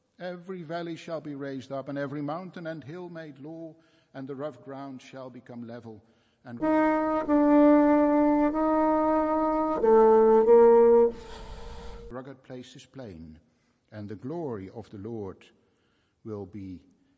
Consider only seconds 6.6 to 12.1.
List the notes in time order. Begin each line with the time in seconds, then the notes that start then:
6.60 D#4
7.27 D4
8.52 D#4
9.81 A3
10.45 A#3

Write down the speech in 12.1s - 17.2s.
rugged places plain and the glory of the Lord will be